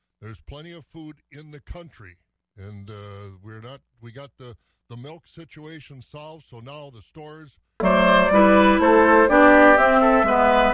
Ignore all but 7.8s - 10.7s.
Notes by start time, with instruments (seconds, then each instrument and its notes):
7.80 bassoon F#3, clarinet A3, oboe C5, flute D5
8.30 bassoon G3, clarinet E4, oboe B4
8.79 bassoon A3, oboe A4, flute C5
9.28 bassoon B3, clarinet D4, oboe G4, flute D5
9.77 bassoon C4, clarinet C4, flute E5
10.01 oboe A4
10.23 bassoon G#3, clarinet B3, oboe B4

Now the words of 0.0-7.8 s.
there's plenty of food in the country. And uh, we're not, we got the, the milk situation solved. So now the stores,